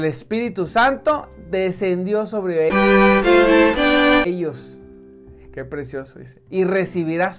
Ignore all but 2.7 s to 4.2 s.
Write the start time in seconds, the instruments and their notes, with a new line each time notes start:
2.70 cello G3, viola G4, violin B4 G5
3.22 cello A3, viola F4, violin C5 F5
3.46 viola E4, violin A5
3.74 cello B3, viola D4, violin D5 G5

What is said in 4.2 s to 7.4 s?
ellos. Qué precioso dice. Y recibirás